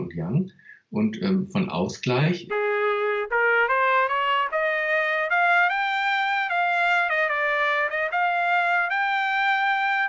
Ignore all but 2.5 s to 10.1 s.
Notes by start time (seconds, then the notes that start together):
2.50 G#4
3.31 A#4
3.68 C5
4.08 C#5
4.51 D#5
5.29 F5
5.69 G5
6.49 F5
7.09 D#5
7.29 D5
7.90 D#5
8.11 F5
8.89 G5